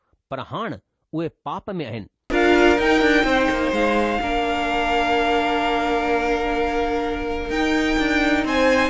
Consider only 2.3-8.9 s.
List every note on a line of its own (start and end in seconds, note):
2.30 2.77 D4
2.30 2.78 F4
2.30 3.24 A#4
2.30 2.79 F5
2.77 3.01 D#4
2.77 4.21 D#4
2.77 3.73 G5
3.01 3.24 D4
3.24 3.47 C4
3.24 4.20 C5
3.50 3.71 A#3
3.71 4.18 G#3
3.71 7.50 F5
4.21 7.49 A#3
4.21 7.52 D4
4.21 8.45 A#4
7.49 7.97 D#4
7.49 8.89 D#4
7.49 8.44 G5
7.98 8.44 D4
8.44 8.89 C4
8.44 8.89 C5
8.44 8.89 G#5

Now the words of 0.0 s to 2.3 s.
पर हाण उहे पाप में आहिनि